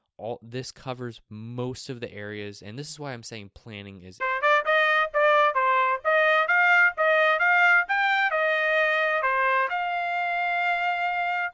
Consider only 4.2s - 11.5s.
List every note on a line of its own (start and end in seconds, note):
4.20 4.41 C5
4.41 4.64 D5
4.65 5.10 D#5
5.13 5.54 D5
5.54 6.00 C5
6.04 6.47 D#5
6.47 6.93 F5
6.97 7.39 D#5
7.39 7.85 F5
7.88 8.31 G5
8.31 9.22 D#5
9.22 9.68 C5
9.69 11.52 F5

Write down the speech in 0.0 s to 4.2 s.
all this covers most of the areas and this is why i'm saying planning is